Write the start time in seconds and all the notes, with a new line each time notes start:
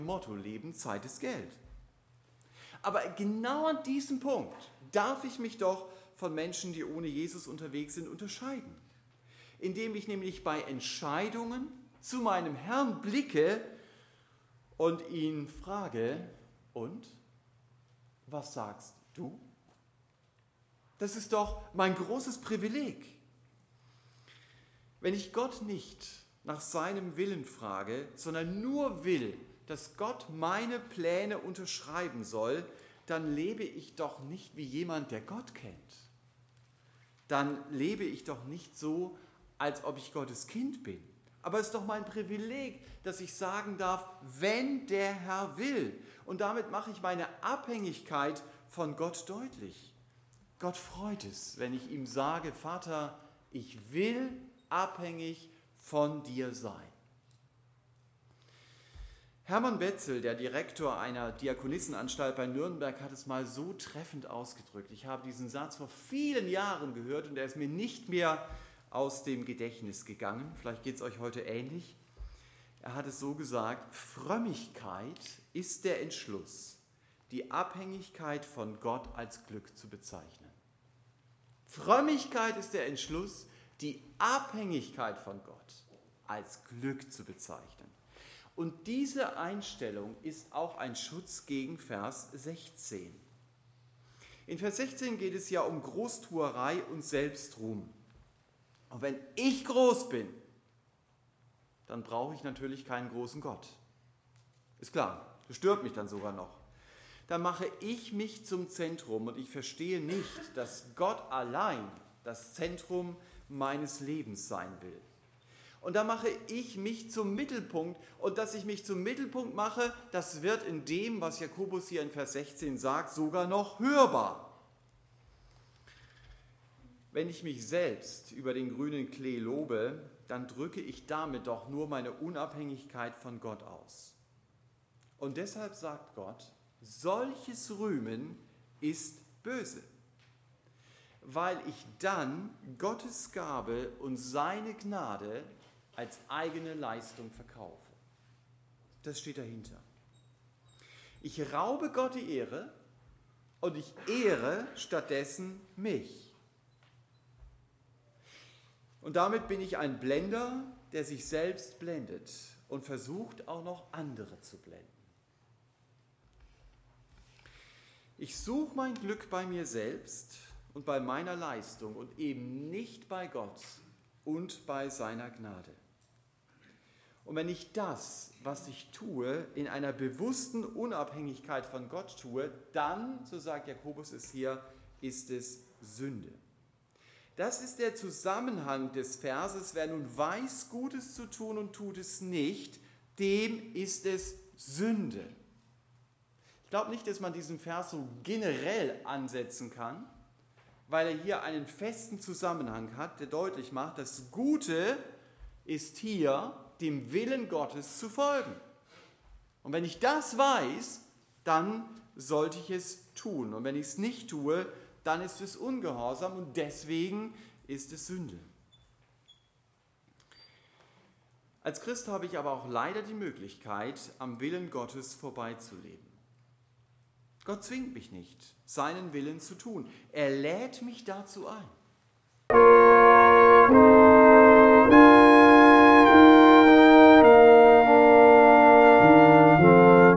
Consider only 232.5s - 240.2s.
232.50 A#3 F4 A#4 C#5
233.67 C4 D#4 A4 C5
234.85 D4 F4 A#4 G#5
236.05 D#4 G5
236.67 D#4
237.22 A#3 F5
237.84 D4
239.00 D#3
239.57 F3 C4 A4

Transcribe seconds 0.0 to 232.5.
Motto leben, Zeit ist Geld. Aber genau an diesem Punkt darf ich mich doch von Menschen, die ohne Jesus unterwegs sind, unterscheiden. Indem ich nämlich bei Entscheidungen zu meinem Herrn blicke und ihn frage, und was sagst du? Das ist doch mein großes Privileg. Wenn ich Gott nicht nach seinem Willen frage, sondern nur will, dass Gott meine Pläne unterschreiben soll, dann lebe ich doch nicht wie jemand, der Gott kennt. Dann lebe ich doch nicht so, als ob ich Gottes Kind bin. Aber es ist doch mein Privileg, dass ich sagen darf, wenn der Herr will. Und damit mache ich meine Abhängigkeit von Gott deutlich. Gott freut es, wenn ich ihm sage, Vater, ich will abhängig von dir sein. Hermann Betzel, der Direktor einer Diakonissenanstalt bei Nürnberg, hat es mal so treffend ausgedrückt. Ich habe diesen Satz vor vielen Jahren gehört und er ist mir nicht mehr aus dem Gedächtnis gegangen. Vielleicht geht es euch heute ähnlich. Er hat es so gesagt, Frömmigkeit ist der Entschluss, die Abhängigkeit von Gott als Glück zu bezeichnen. Frömmigkeit ist der Entschluss, die Abhängigkeit von Gott als Glück zu bezeichnen. Und diese Einstellung ist auch ein Schutz gegen Vers 16. In Vers 16 geht es ja um Großtuerei und Selbstruhm. Und wenn ich groß bin, dann brauche ich natürlich keinen großen Gott. Ist klar, das stört mich dann sogar noch. Dann mache ich mich zum Zentrum und ich verstehe nicht, dass Gott allein das Zentrum meines Lebens sein will. Und da mache ich mich zum Mittelpunkt. Und dass ich mich zum Mittelpunkt mache, das wird in dem, was Jakobus hier in Vers 16 sagt, sogar noch hörbar. Wenn ich mich selbst über den grünen Klee lobe, dann drücke ich damit doch nur meine Unabhängigkeit von Gott aus. Und deshalb sagt Gott, solches Rühmen ist böse, weil ich dann Gottes Gabe und seine Gnade als eigene Leistung verkaufe. Das steht dahinter. Ich raube Gott die Ehre und ich ehre stattdessen mich. Und damit bin ich ein Blender, der sich selbst blendet und versucht auch noch andere zu blenden. Ich suche mein Glück bei mir selbst und bei meiner Leistung und eben nicht bei Gott und bei seiner Gnade. Und wenn ich das, was ich tue, in einer bewussten Unabhängigkeit von Gott tue, dann, so sagt Jakobus es hier, ist es Sünde. Das ist der Zusammenhang des Verses. Wer nun weiß, Gutes zu tun und tut es nicht, dem ist es Sünde. Ich glaube nicht, dass man diesen Vers so generell ansetzen kann, weil er hier einen festen Zusammenhang hat, der deutlich macht, das Gute ist hier dem Willen Gottes zu folgen. Und wenn ich das weiß, dann sollte ich es tun. Und wenn ich es nicht tue, dann ist es Ungehorsam und deswegen ist es Sünde. Als Christ habe ich aber auch leider die Möglichkeit, am Willen Gottes vorbeizuleben. Gott zwingt mich nicht, seinen Willen zu tun. Er lädt mich dazu ein.